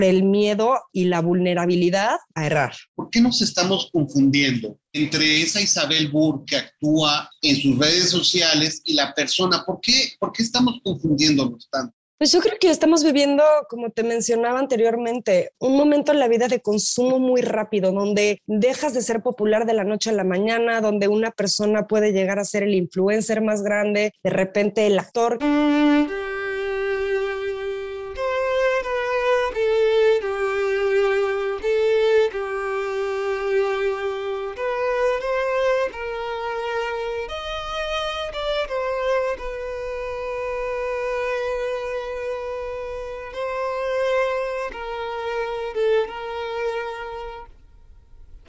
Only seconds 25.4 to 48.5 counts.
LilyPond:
\new Staff \with { instrumentName = "violin" } { \time 4/4 \tempo 4 = 87 d'4 g'2. | c''4 b'4 a'4 g'4~ | g'4 a'4 g'2~ | g'4~ g'16 b'4 c''4 ais'8.~ |
ais'4~ ais'16 dis''4. d''8 c''8.~ | c''16 b'2.~ b'8.~ | b'2 c''2 | ais'4. a'8 ais'2 | }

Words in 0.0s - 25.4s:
el miedo y la vulnerabilidad a errar. ¿Por qué nos estamos confundiendo entre esa Isabel Burr que actúa en sus redes sociales y la persona? ¿Por qué, ¿Por qué estamos confundiéndonos tanto? Pues yo creo que estamos viviendo, como te mencionaba anteriormente, un momento en la vida de consumo muy rápido, donde dejas de ser popular de la noche a la mañana, donde una persona puede llegar a ser el influencer más grande, de repente el actor